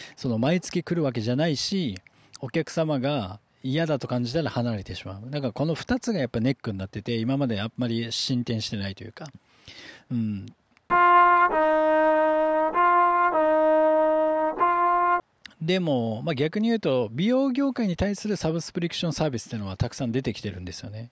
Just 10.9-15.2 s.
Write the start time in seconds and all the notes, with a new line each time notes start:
10.90 F4
11.50 D#4
12.73 F4
13.32 D#4
14.59 F4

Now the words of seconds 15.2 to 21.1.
でも、まあ、逆に言うと、美容業界に対するサブスプリクションサービスっていうのはたくさん出てきてるんですよね。